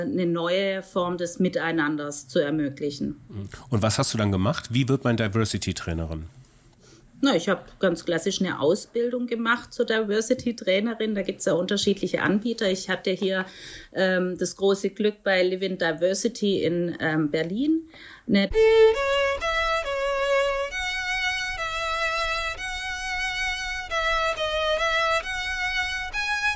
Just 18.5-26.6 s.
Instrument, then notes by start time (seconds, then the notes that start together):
violin
18.53 A4
18.94 C#5
19.40 E5
19.84 C#5
20.71 F#5
21.57 E5
22.57 F#5
23.90 E5
24.37 D#5
24.78 E5
25.23 F#5
26.13 G#5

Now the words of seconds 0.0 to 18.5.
eine neue Form des Miteinanders zu ermöglichen. Und was hast du dann gemacht? Wie wird man Diversity-Trainerin? Na, ich habe ganz klassisch eine Ausbildung gemacht zur Diversity-Trainerin. Da gibt es ja unterschiedliche Anbieter. Ich hatte hier ähm, das große Glück bei Live in Diversity in ähm, Berlin eine